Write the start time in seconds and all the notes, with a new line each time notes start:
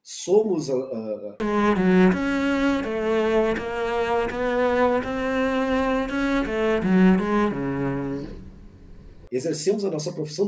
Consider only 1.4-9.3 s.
1.40 G#3
1.76 F#3
2.12 C#4
2.84 A3
3.57 A#3
4.29 B3
5.03 C4
6.09 C#4
6.46 A3
6.82 F#3
7.19 G#3
7.51 C#3